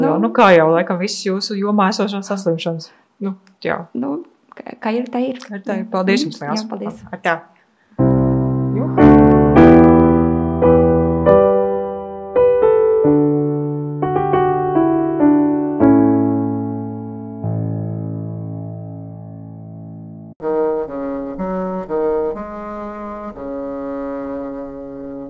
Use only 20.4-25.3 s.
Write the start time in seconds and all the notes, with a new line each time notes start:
20.40 D#3
20.86 C#3
21.37 F#3
21.87 D#3
22.34 G#3
23.34 C#3